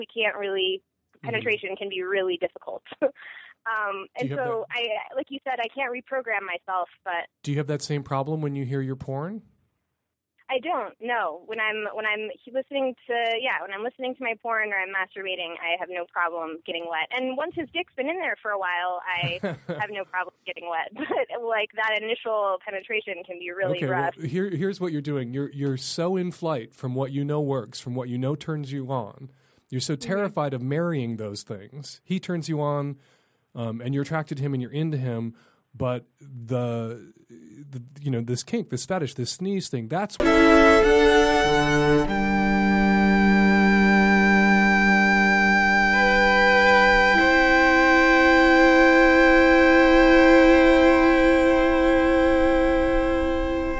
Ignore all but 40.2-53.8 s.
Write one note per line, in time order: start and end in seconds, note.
40.20 40.82 C#4
40.20 40.83 E4
40.20 42.09 A4
40.20 40.83 E5
40.83 41.44 D4
40.83 47.13 D4
40.83 42.07 F#5
41.44 42.06 D3
42.07 47.17 G3
42.07 45.93 A#4
42.07 53.79 G5
45.93 47.17 B4
47.13 53.79 C4
47.13 53.78 E4
47.13 53.79 C5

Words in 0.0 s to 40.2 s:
we can't really penetration can be really difficult. um, and so I like you said I can't reprogram myself, but Do you have that same problem when you hear your porn? I don't. No, when I'm when I'm listening to yeah, when I'm listening to my porn or I'm masturbating, I have no problem getting wet. And once his dick's been in there for a while, I have no problem getting wet. But like that initial penetration can be really okay, well, rough. here, here's what you're doing. You're you're so in flight from what you know works, from what you know turns you on. You're so Mm-hmm. terrified of marrying those things. He turns you on, um, and you're attracted to him, and you're into him. But the, the you know this kink, this fetish, this sneeze thing, that's